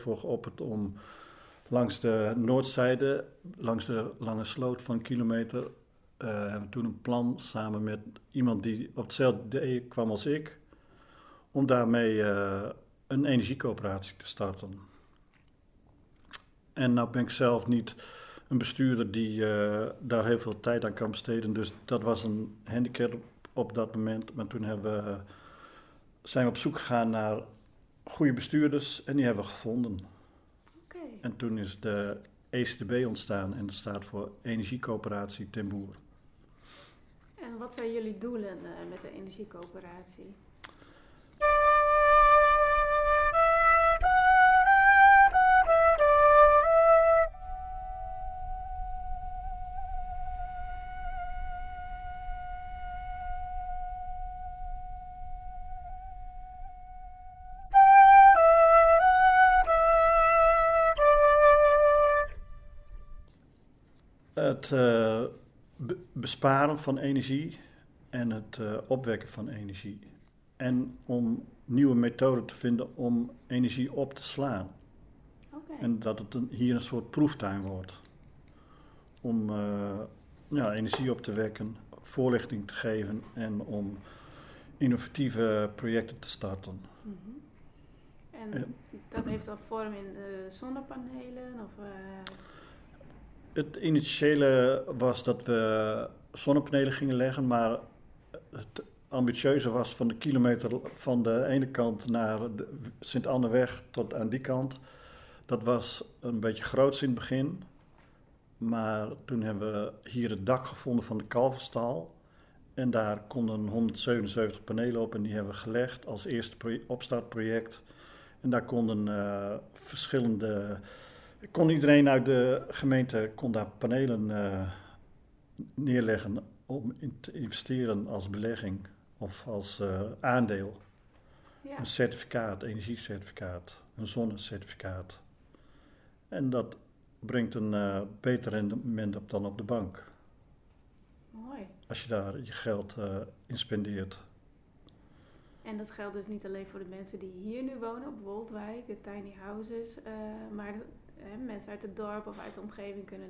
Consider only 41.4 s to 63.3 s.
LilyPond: \new Staff \with { instrumentName = "flute" } { \time 4/4 \tempo 4 = 92 d''2. e''4 | fis''4 g''4 fis''8 e''8 d''4 | e''4 fis''2.~ | fis''1~ |
fis''1~ | fis''1~ | fis''4 g''4 e''4 fis''4 | e''2 d''2 | }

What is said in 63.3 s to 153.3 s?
Het uh, be besparen van energie en het uh, opwekken van energie. En om nieuwe methoden te vinden om energie op te slaan. Okay. En dat het een, hier een soort proeftuin wordt. Om ja, energie op te wekken, voorlichting te geven en om innovatieve projecten te starten. Mm -hmm. En uh, dat heeft dan vorm in de zonnepanelen? Of, uh... Het initiële was dat we zonnepanelen gingen leggen, maar het ambitieuze was van de kilometer van de ene kant naar Sint-Anneweg tot aan die kant. Dat was een beetje groots in het begin. Maar toen hebben we hier het dak gevonden van de Kalverstal. En daar konden 177 panelen op en die hebben we gelegd als eerste opstartproject. En daar konden uh, verschillende. Kon iedereen uit de gemeente kon daar panelen uh, neerleggen om in te investeren als belegging of als uh, aandeel. Ja. Een certificaat, energiecertificaat, een zonnecertificaat. En dat brengt een uh, beter rendement op dan op de bank. Mooi. Als je daar je geld uh, in spendeert. En dat geldt dus niet alleen voor de mensen die hier nu wonen op Woldwijk, de tiny houses, uh, maar de, mensen uit het dorp of uit de omgeving kunnen